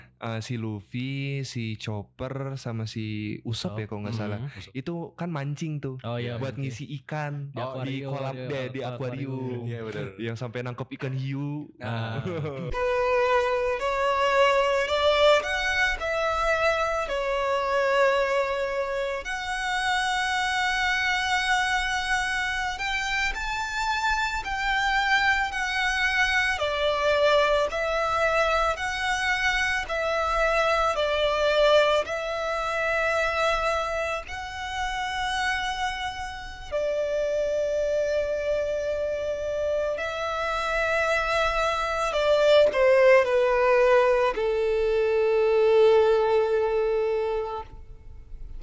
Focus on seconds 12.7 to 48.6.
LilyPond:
\new Staff \with { instrumentName = "violin" } { \time 4/4 \tempo 4 = 55 b'4 cis''4 d''8 fis''8 e''4 | cis''2 fis''2~ | fis''4~ fis''16 g''8 a''4 g''4 fis''16~ | fis''8. d''4 e''4 fis''4 e''16~ |
e''8. d''4 e''2 fis''16~ | fis''2 d''2~ | d''4 e''2 d''8 c''8 | b'4 a'2. | }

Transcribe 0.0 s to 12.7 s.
eh, si Luffy si Chopper sama si Usopp ya kalau nggak Hmm. salah itu kan mancing tuh Oh iya. buat mungkin. ngisi ikan Di Oh, di kolam iya, deh, di ke akuarium Iya benar. yang sampai nangkep ikan hiu Nah.